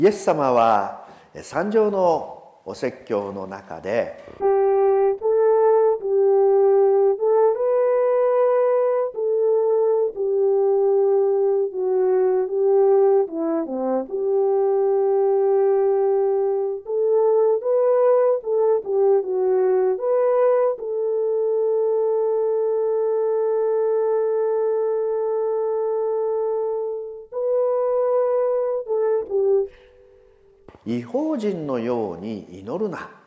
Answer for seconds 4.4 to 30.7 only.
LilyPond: \new Staff \with { instrumentName = "horn" } { \time 4/4 \tempo 4 = 76 g'4 a'4 g'4. a'8 | b'2 a'4~ a'16 g'8.~ | g'4~ g'16 fis'4 g'4 e'8 c'16~ | c'16 g'2.~ g'8 a'16~ |
a'8. b'4 a'8 g'8 fis'4 b'16~ | b'8. a'2.~ a'16~ | a'1~ | a'4 b'2 a'8 g'8 | }